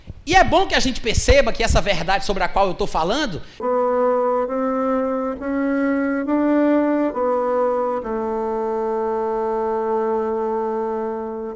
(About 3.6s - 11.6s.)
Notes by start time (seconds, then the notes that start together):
3.60 B3
4.47 C4
5.39 C#4
6.26 D4
7.13 B3
8.02 A3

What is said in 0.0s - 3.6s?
E é bom que a gente perceba que essa verdade sobre a qual eu estou falando